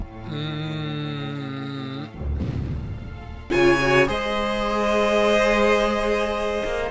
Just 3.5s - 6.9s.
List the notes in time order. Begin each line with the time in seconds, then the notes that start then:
3.50 C#3 F4 C#5 G#5
3.81 F#4
4.07 G#3 G#4 C5 D#5
6.64 A#3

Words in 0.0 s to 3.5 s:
mm,